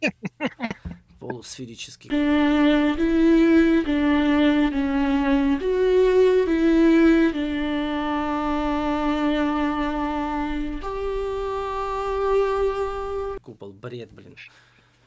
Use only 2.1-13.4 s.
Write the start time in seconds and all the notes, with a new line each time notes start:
2.10 D4
2.97 E4
3.85 D4
4.71 C#4
5.61 F#4
6.47 E4
7.33 D4
10.82 G4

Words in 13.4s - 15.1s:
купол, бред, блин.